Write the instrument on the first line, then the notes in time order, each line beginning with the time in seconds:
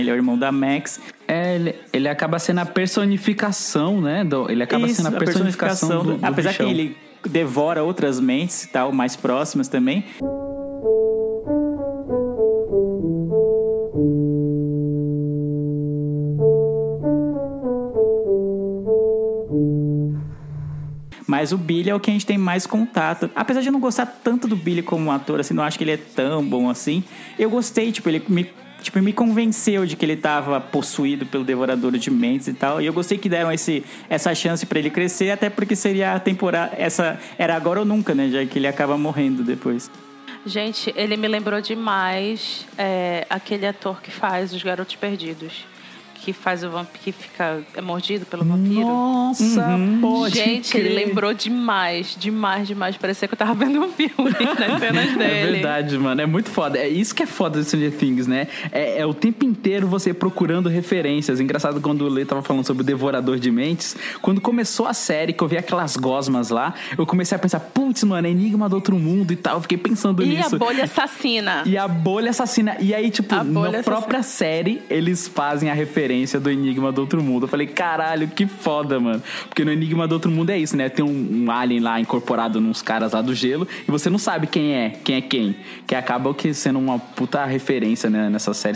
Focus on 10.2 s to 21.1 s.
tuba
10.20 C#4
10.82 A3
11.46 D4
11.76 C#4
12.09 B3
12.36 A3
12.71 G3
12.99 E3
13.29 A3
13.94 D3
16.38 A3
17.02 D4
17.32 C#4
17.62 B3
17.94 A3
18.25 G3
18.85 A3
19.50 D3